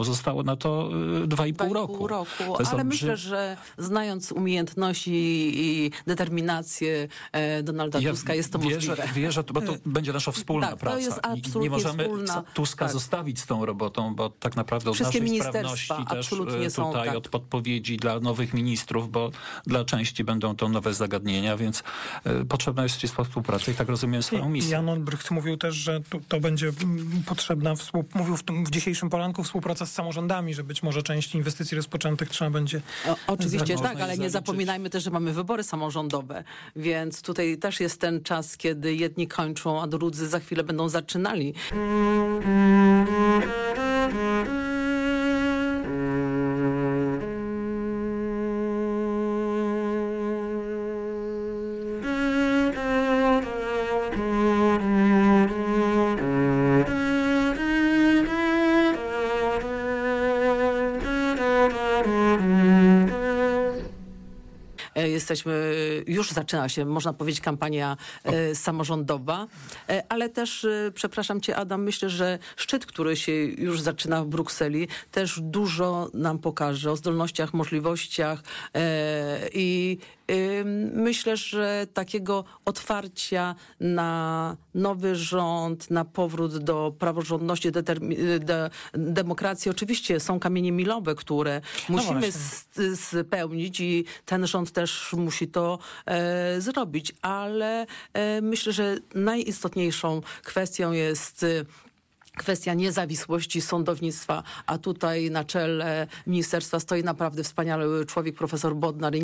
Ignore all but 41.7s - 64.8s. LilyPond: \new Staff \with { instrumentName = "cello" } { \time 4/4 \tempo 4 = 87 gis4 g4 gis8 ais8 c'8 gis8 | cis'2 cis2 | gis1~ | gis2. cis'4 |
c'4 ais4 gis4 g4 | gis4 cis4 cis'4 dis'4 | e'4 ais4 b2 | cis'8 b8 ais8 gis8 fis4 b4 | }